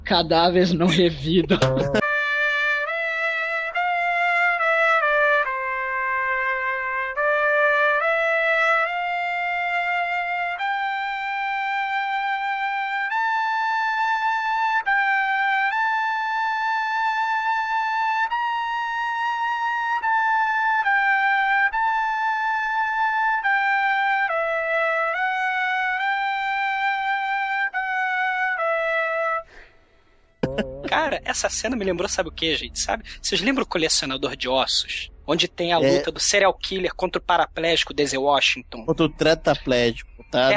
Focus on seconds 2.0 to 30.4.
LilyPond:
\new Staff \with { instrumentName = "trumpet" } { \time 4/4 \tempo 4 = 70 d''4 e''4 f''4 e''8 d''8 | c''2 d''4 e''4 | f''2 g''2~ | g''4 a''2 g''4 |
a''2. ais''4~ | ais''4 a''4 g''4 a''4~ | a''4 g''4 e''4 fis''4 | g''2 fis''4 e''4 | }